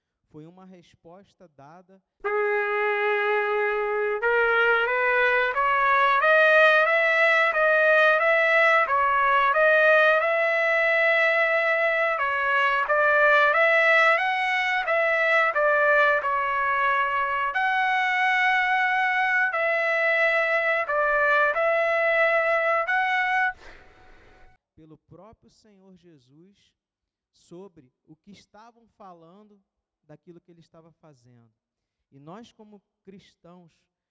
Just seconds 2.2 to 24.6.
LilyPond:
\new Staff \with { instrumentName = "trumpet" } { \time 4/4 \tempo 4 = 90 gis'2. ais'4 | b'4 cis''4 dis''4 e''4 | dis''4 e''4 cis''4 dis''4 | e''2. cis''4 |
d''4 e''4 fis''4 e''4 | d''4 cis''2 fis''4~ | fis''2 e''2 | d''4 e''2 fis''4 | }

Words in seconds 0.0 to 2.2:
foi uma resposta dada